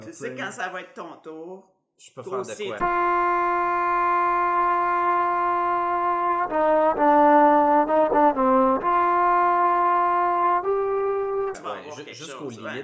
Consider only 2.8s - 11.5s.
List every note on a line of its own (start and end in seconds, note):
2.80 6.49 F4
6.49 6.95 D#4
6.96 7.87 D4
7.87 8.10 D#4
8.13 8.34 D4
8.34 8.80 C4
8.81 10.63 F4
10.63 11.54 G4